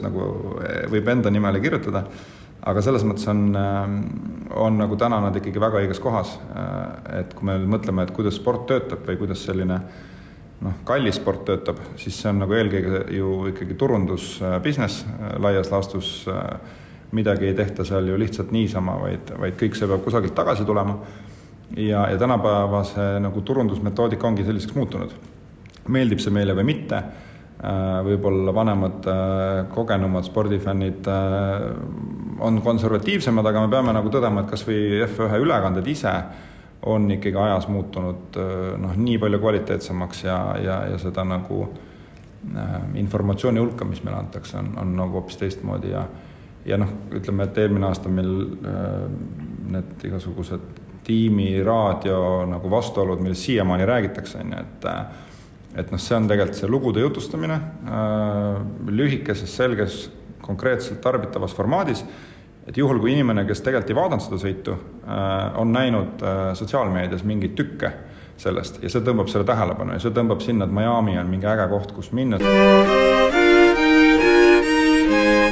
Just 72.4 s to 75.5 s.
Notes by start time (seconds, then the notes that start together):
72.40 G3 G4 B4 D5
72.86 C4 C5 D#5
73.30 D4 F4 A#4 F5
73.71 D#4 G5
74.19 D4 F4 G#5
74.62 D#4 A#5
75.06 G#3 C5 G#5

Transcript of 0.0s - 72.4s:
nagu eh, võib enda nimele kirjutada. aga selles mõttes on, äh, on nagu täna nad ikkagi väga õiges kohas. et kui me mõtleme, et kuidas sport töötab või kuidas selline äh, noh, kallis sport töötab, siis see on nagu eelkõige ju ikkagi turundus business äh, laias laastus. Äh, midagi ei tehta seal ju lihtsalt niisama, vaid, vaid kõik see peab kusagilt tagasi tulema. ja, ja tänapäeva see nagu turundusmetoodika ongi selliseks muutunud. meeldib see meile või mitte, äh, võib-olla vanemad kogenumad spordifännid on konservatiivsemad, aga me peame nagu tõdema, et kas või F1 ülekanded ise on ikkagi ajas muutunud noh, nii palju kvaliteetsemaks ja, ja, ja seda nagu äh, informatsiooni hulka, mis meile antakse, on, on nagu hoopis teistmoodi ja ja noh, ütleme, et eelmine aasta meil äh, need igasugused tiimiraadio nagu vastuolud, millest siiamaani räägitakse, on ju, et et noh, see on tegelikult see lugude jutustamine äh, lühikeses, selges, konkreetselt tarbitavas formaadis et juhul, kui inimene, kes tegelikult ei vaadanud seda sõitu, äh, on näinud äh, sotsiaalmeedias mingeid tükke sellest ja see tõmbab selle tähelepanu ja see tõmbab sinna, et Miami on mingi äge koht, kus minna,